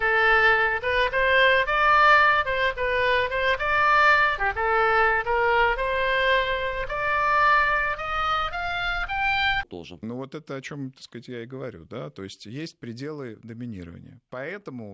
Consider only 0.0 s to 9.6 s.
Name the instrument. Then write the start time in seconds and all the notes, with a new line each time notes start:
oboe
0.00 A4
0.82 B4
1.12 C5
1.66 D5
2.45 C5
2.76 B4
3.30 C5
3.59 D5
4.38 G4
4.55 A4
5.25 A#4
5.76 C5
6.88 D5
7.97 D#5
8.51 F5
9.08 G5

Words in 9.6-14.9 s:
тоже. Ну вот это о чем, так сказать, я и говорю, да, то есть есть пределы доминирования. Поэтому